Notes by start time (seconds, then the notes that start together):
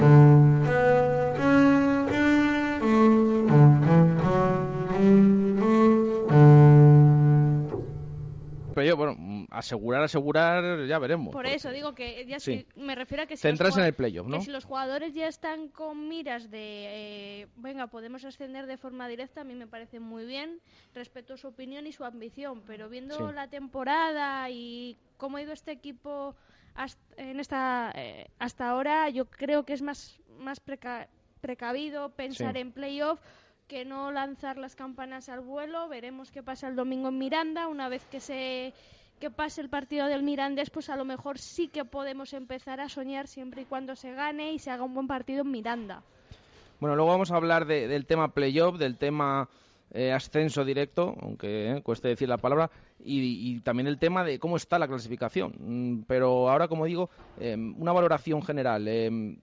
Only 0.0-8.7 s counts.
0.00 D3
0.65 B3
1.37 C#4
2.10 D4
2.80 A3
3.49 D3
3.85 E3
4.22 F#3
4.93 G3
5.61 A3
6.30 D3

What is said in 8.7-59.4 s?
playoff, bueno, asegurar, asegurar, ya veremos. Por eso digo que ya me refiero a que si, los, en el playoff, ¿no? si los jugadores ya están con miras de, eh, venga, podemos ascender de forma directa, a mí me parece muy bien, respeto su opinión y su ambición, pero viendo la temporada y cómo ha ido este equipo hasta, en esta, eh, hasta ahora, yo creo que es más, más precavido pensar en playoff que no lanzar las campanas al vuelo. Veremos qué pasa el domingo en Miranda. Una vez que se que pase el partido del Mirandés, pues a lo mejor sí que podemos empezar a soñar siempre y cuando se gane y se haga un buen partido en Miranda. Bueno, luego vamos a hablar del tema playoff, del tema eh, ascenso directo, aunque eh, cueste decir la palabra, y, también el tema de cómo está la clasificación. Mm, pero ahora, como digo, em, una valoración general. Em,